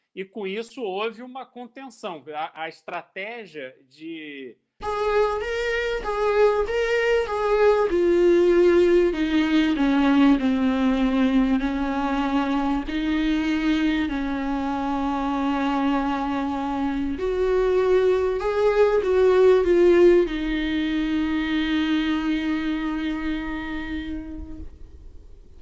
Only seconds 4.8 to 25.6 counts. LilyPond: \new Staff \with { instrumentName = "viola" } { \time 4/4 \tempo 4 = 97 gis'4 ais'4 gis'4 ais'4 | gis'4 f'2 dis'4 | cis'4 c'2 cis'4~ | cis'4 dis'2 cis'4~ |
cis'1 | fis'2 gis'4 fis'4 | f'4 dis'2.~ | dis'1 | }